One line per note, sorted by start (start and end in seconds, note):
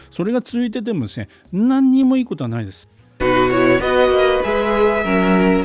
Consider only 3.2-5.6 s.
3.20 3.79 B2
3.20 3.50 D#4
3.20 3.81 F#4
3.20 3.49 B4
3.50 3.81 E4
3.50 3.81 C#5
3.79 4.09 B3
3.79 4.42 F#4
3.79 5.03 B4
3.79 4.42 D#5
4.09 4.40 A#3
4.43 5.04 G#3
4.43 5.04 G#4
4.43 5.65 E5
5.03 5.65 F#3
5.03 5.65 C#4
5.03 5.64 A#4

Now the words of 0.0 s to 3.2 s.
それが続いててもですね何にもいいことはないです。